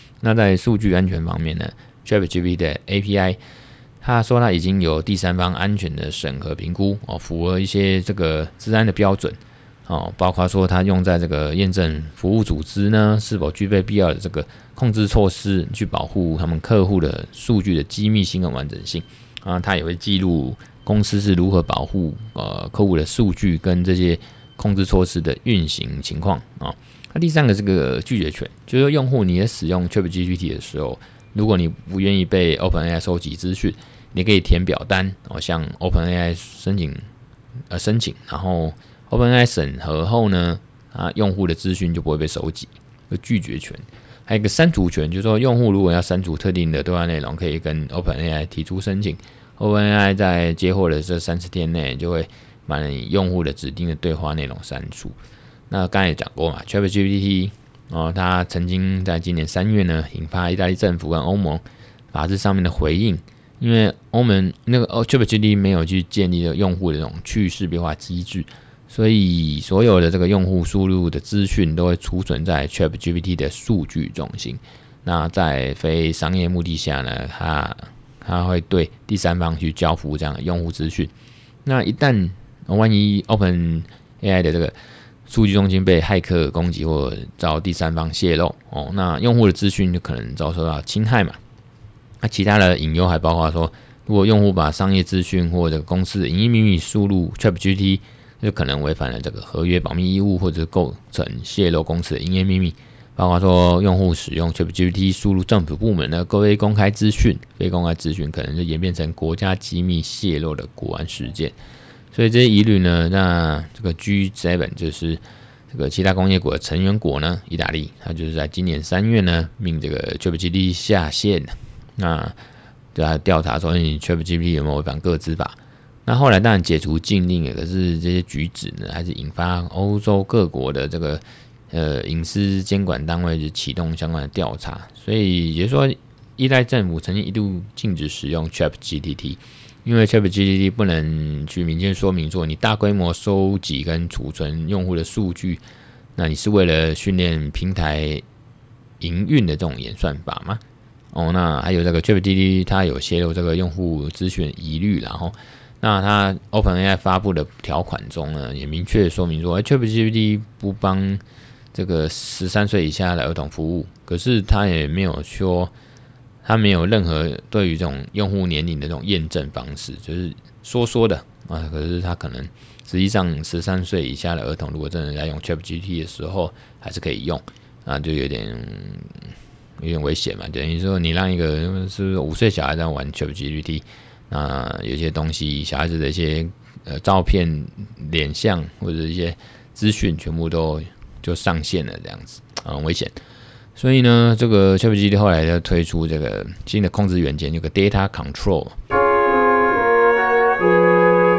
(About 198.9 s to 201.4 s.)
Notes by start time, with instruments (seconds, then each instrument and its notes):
198.90 tuba C#4, trombone F4, horn G#4, trumpet C#5
199.31 tuba C4
199.75 tuba A#3, horn A#4
200.16 trombone F#4
200.59 tuba F3, trombone G#4, horn B4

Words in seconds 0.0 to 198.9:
那在数据安全方面呢，ChatGPT 的 API，他说他已经有第三方安全的审核评估哦，符合一些这个治安的标准。哦，包括说它用在这个验证服务组织呢，是否具备必要的这个控制措施，去保护他们客户的数据的机密性跟完整性啊。它也会记录公司是如何保护呃客户的数据跟这些控制措施的运行情况啊。那第三个这个拒绝权，就是说用户你在使用 ChatGPT 的时候，如果你不愿意被 OpenAI 收集资讯，你可以填表单哦，向 OpenAI 申请 呃申请，然后。OpenAI 审核后呢，啊，用户的资讯就不会被收集。有拒绝权，还有一个删除权，就是说用户如果要删除特定的对话内容，可以跟 OpenAI 提出申请。O.N.I. 在接货的这三十天内，就会把你用户的指定的对话内容删除。那刚才也讲过嘛，ChatGPT 哦，它曾经在今年三月呢，引发意大利政府跟欧盟法制上面的回应，因为欧盟那个哦 ChatGPT 没有去建立了用户的这种去识别化机制。所以，所有的这个用户输入的资讯都会储存在 ChatGPT 的数据中心。那在非商业目的下呢，它它会对第三方去交付这样的用户资讯。那一旦 万一 OpenAI 的这个 数据中心被骇客攻击或遭第三方泄露哦，那用户的资讯就可能遭受到侵害嘛。那其他的隐忧还包括说，如果用户把商业资讯或者公司的营业秘密输入 ChatGPT。就可能违反了这个合约保密义务，或者构成泄露公司的营业秘密。包括说，用户使用 ChatGPT 输入政府部门的非公开资讯，非公开资讯可能就演变成国家机密泄露的国安事件。所以这些疑虑呢，那这个 G7 就是 这个七大工业国的成员国呢，意大利，它就是在今年三月呢，命这个 ChatGPT 下线。那 对他调查说，你 ChatGPT 有没有违反个资法？那后来当然解除禁令了，可是这些举止呢，还是引发欧洲各国的这个呃隐私监管单位就启动相关的调查。所以也就是说，依赖政府曾经一度禁止使用 ChatGPT，因为 ChatGPT 不能去明确说明说你大规模收集跟储存用户的数据，那你是为了训练平台营运的这种演算法吗？哦，那还有这个 ChatGPT 它有泄露这个用户资讯疑虑，然后。那它 OpenAI 发布的条款中呢，也明确说明说，ChatGPT 不帮 这个十三岁以下的儿童服务。可是他也没有说，他没有任何对于这种用户年龄的这种验证方式，就是说说的啊。可是他可能 实际上十三岁以下的儿童，如果真的在用 ChatGPT 的时候，还是可以用 啊，就有点有点危险嘛。等于说你让一个是不是五岁小孩在玩 ChatGPT。啊，有些东西，小孩子的一些呃照片、脸像或者一些资讯，全部都就上线了，这样子很危险。所以呢，这个 ChatGPT 后来就推出这个新的控制元件，有个 Data Control，